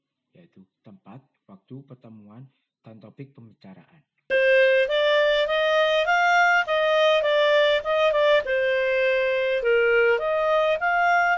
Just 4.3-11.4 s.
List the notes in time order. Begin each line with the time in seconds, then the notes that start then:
4.30 C5
4.88 D5
5.47 D#5
6.06 F5
6.66 D#5
7.22 D5
7.84 D#5
8.12 D5
8.45 C5
9.62 A#4
10.18 D#5
10.80 F5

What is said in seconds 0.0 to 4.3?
yaitu tempat, waktu pertemuan, dan topik pembicaraan.